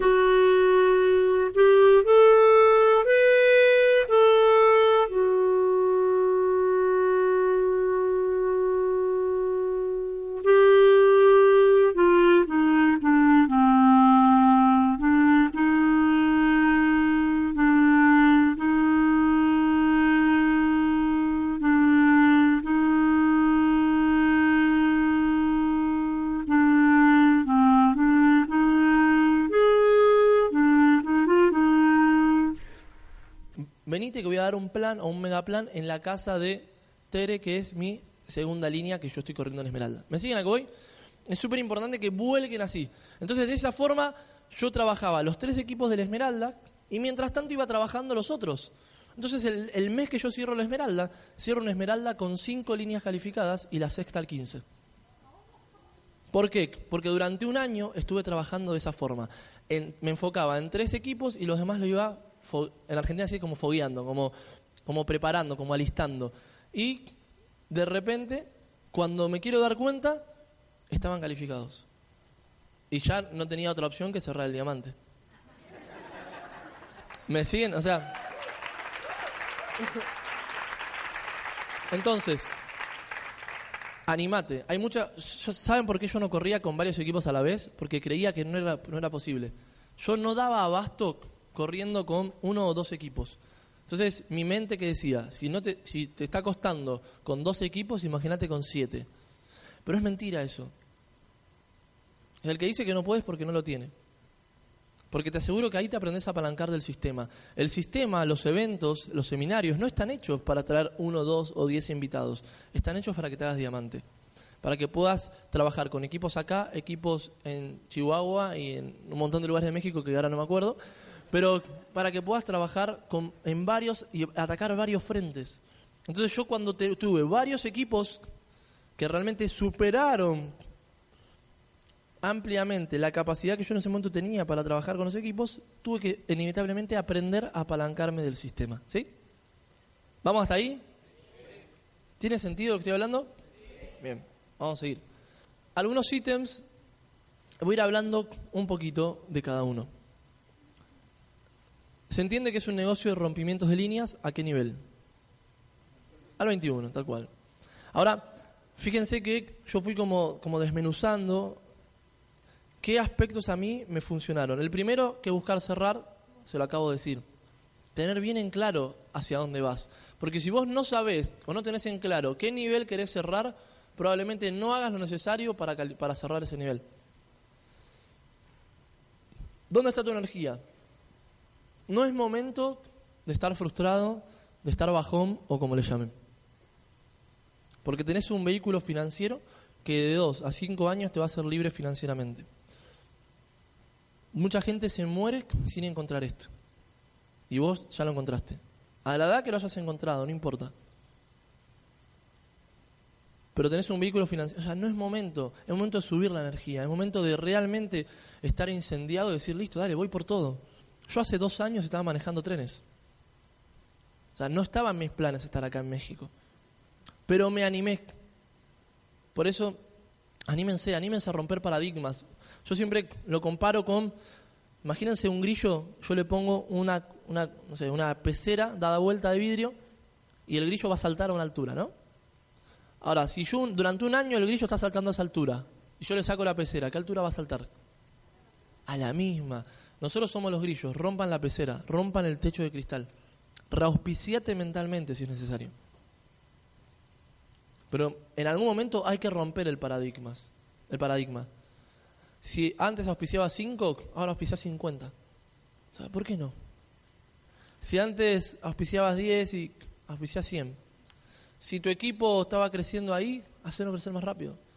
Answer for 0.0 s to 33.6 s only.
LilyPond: \new Staff \with { instrumentName = "clarinet" } { \time 4/4 \tempo 4 = 59 fis'4. g'8 a'4 b'4 | a'4 fis'2.~ | fis'2~ fis'16 g'4. f'16~ | f'16 dis'8 d'8 c'4. d'8 dis'8.~ |
dis'4~ dis'16 d'4 dis'4.~ dis'16~ | dis'4~ dis'16 d'4 dis'4.~ dis'16~ | dis'2 d'4 c'8 d'8 | dis'4 gis'4 d'8 dis'16 f'16 dis'4 | }